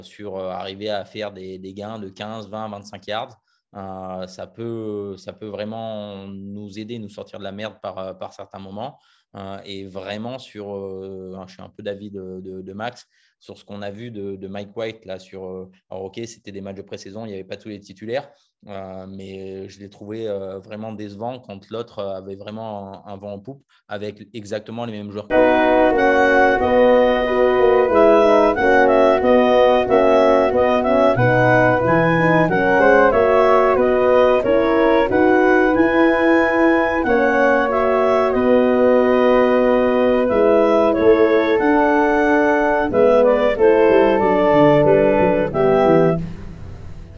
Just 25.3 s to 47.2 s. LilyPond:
<<
  \new Staff \with { instrumentName = "clarinet" } { \time 4/4 \tempo 4 = 92 b'4 fis''4 dis''2 | e''4 fis''8 e''8 dis''4 e''4 | dis''8 e''8 fis''4 gis''4 fis''4 | e''4 dis''4 cis''4 fis''4 |
gis''2 fis''4 e''4 | dis''2. e''4 | cis''4 fis''2 e''8 d''8 | c''4 d''4 b'4 e''4 | }
  \new Staff \with { instrumentName = "flute" } { \time 4/4 fis'2. b'4~ | b'4 fis'2.~ | fis'4 b'2 ais'8 c''8 | cis''4 b'4 ais'4 b'4~ |
b'2 cis''2 | b'1 | a'2. b'4 | a'2. g'4 | }
  \new Staff \with { instrumentName = "horn" } { \time 4/4 dis'4 cis'4 b4 fis'4 | e'8 dis'8 cis'4 b4 cis'4 | b8 cis'8 dis'4 e'8 dis'8 cis'4 | fis'2 e'4 fis'4 |
e'2 cis'4 fis'4~ | fis'2. e'4~ | e'4 d'2 b4 | e'4 d'2 b4 | }
  \new Staff \with { instrumentName = "tuba" } { \time 4/4 b4 ais4 b4. ais8 | gis4 ais4 b4 ais4 | b4 b,4 e4 fis8 gis8 | ais4 b4 cis'4 dis'4 |
e'2 ais2 | b2. gis4 | a4 d'2 gis4 | a8 g8 fis8 d8 g8 fis8 g8 e8 | }
>>